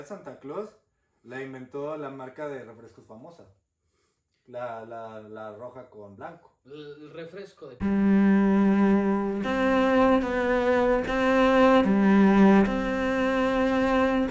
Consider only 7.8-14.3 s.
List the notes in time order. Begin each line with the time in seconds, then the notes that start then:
7.80 G3
9.44 C4
10.22 B3
11.07 C4
11.84 G3
12.65 C4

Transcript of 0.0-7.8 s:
Santa Claus la inventó la marca de refrescos famosa. La, la, la roja con blanco. El refresco de